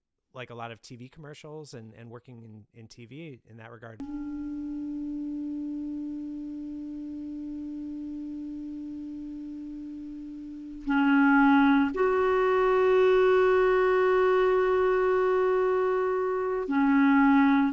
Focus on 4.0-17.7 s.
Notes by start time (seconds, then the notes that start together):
4.00 D4
10.85 C#4
11.94 F#4
16.67 C#4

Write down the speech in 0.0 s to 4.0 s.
like a lot of TV commercials and and working in in TV in that regard.